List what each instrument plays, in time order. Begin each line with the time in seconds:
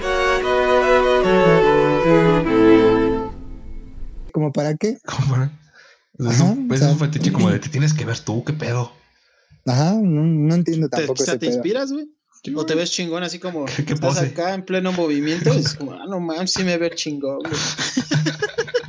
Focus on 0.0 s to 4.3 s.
0.00 cello A#3, viola F#4, violin C#5 F#5
0.41 cello B3, violin B4 D#5
0.82 violin E5
1.02 violin D#5
1.22 cello F#3, violin A4 C#5
1.43 cello E3
1.61 cello D3, violin B4
2.03 cello E3, viola E4, violin G#4
2.26 viola D4
2.43 cello A2, viola C4, violin E4 A4